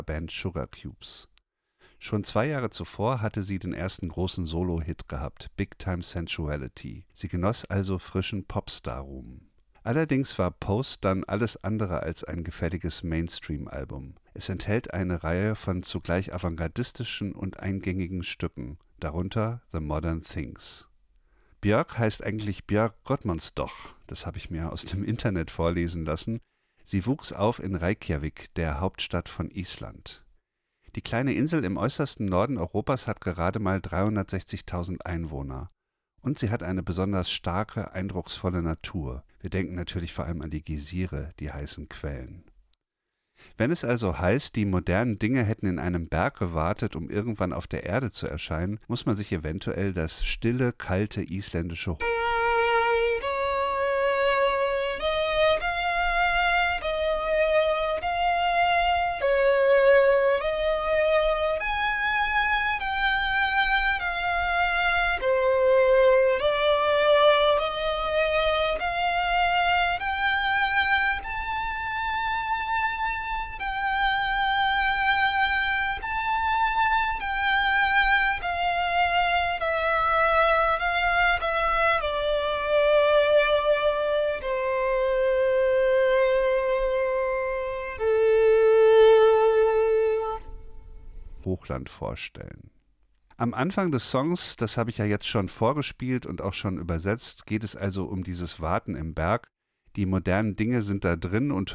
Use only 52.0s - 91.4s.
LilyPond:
\new Staff \with { instrumentName = "violin" } { \time 4/4 \tempo 4 = 50 ais'4 cis''4. dis''8 f''4 | dis''4 f''4 cis''4 dis''4 | gis''4 g''4 f''4 c''4 | d''4 dis''4 f''4 g''4 |
a''2 g''2 | a''4 g''4 f''4 e''4 | f''8 e''8 d''2 c''4~ | c''2 a'2 | }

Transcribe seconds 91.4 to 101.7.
Hochland vorstellen. Am Anfang des Songs, das habe ich ja jetzt schon vorgespielt und auch schon übersetzt, geht es also um dieses Warten im Berg, die modernen Dinge sind da drin und